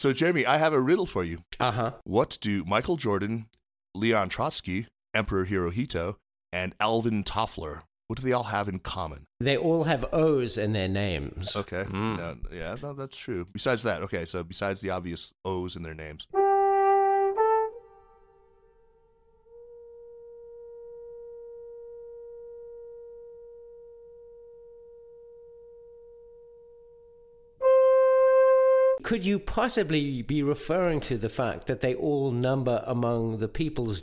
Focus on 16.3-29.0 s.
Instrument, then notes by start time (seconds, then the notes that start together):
horn
16.33 G4
17.36 A4
17.71 A#4
27.60 C5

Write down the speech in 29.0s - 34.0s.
Could you possibly be referring to the fact that they all number among the People's